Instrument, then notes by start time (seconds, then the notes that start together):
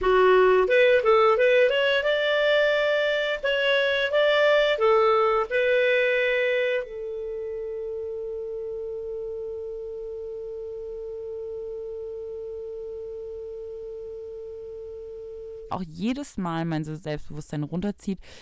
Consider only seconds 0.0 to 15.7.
clarinet
0.01 F#4
0.68 B4
1.03 A4
1.37 B4
1.70 C#5
2.03 D5
3.43 C#5
4.11 D5
4.78 A4
5.49 B4
6.83 A4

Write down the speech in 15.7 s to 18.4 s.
auch jedes Mal mein Selbstbewusstsein runterzieht.